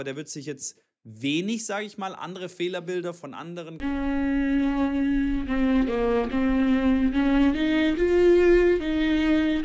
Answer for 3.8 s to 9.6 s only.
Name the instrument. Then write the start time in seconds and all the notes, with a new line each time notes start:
viola
3.80 C#4
5.47 C4
5.88 A#3
6.30 C4
7.13 C#4
7.54 D#4
7.97 F4
8.80 D#4